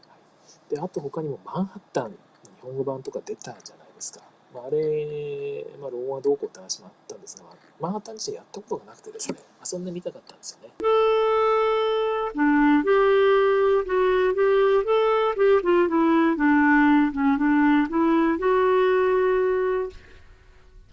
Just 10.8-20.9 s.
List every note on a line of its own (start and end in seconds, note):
10.80 12.31 A4
12.34 12.83 D4
12.83 13.84 G4
13.85 14.34 F#4
14.34 14.84 G4
14.84 15.34 A4
15.36 15.61 G4
15.62 15.88 F4
15.88 16.36 E4
16.36 17.11 D4
17.12 17.37 C#4
17.37 17.87 D4
17.88 18.38 E4
18.38 19.89 F#4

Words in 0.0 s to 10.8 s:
で、あと他にもマンハッタンの日本語版とか出たじゃないですか。まあ、あれ、まあ、ローンはどうこうって話もあったんですが、マンハッタン自身やったことがなくてですね、遊んでみたかったんですよね。